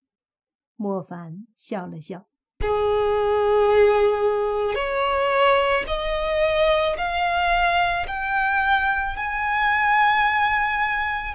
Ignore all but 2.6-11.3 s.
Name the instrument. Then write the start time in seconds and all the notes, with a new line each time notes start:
violin
2.61 G#4
4.74 C#5
5.87 D#5
6.97 F5
8.07 G5
9.16 G#5